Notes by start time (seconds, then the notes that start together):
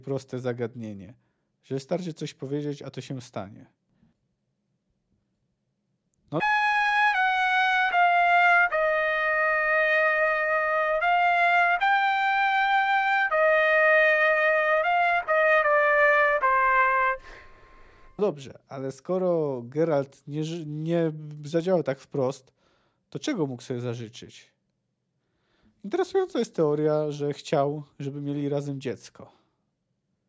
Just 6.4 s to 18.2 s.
6.40 G#5
7.14 F#5
7.91 F5
8.70 D#5
11.00 F5
11.80 G5
13.30 D#5
14.83 F5
15.27 D#5
15.63 D5
16.42 C5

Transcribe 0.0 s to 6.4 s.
proste zagadnienie, że wystarczy coś powiedzieć, a to się stanie. No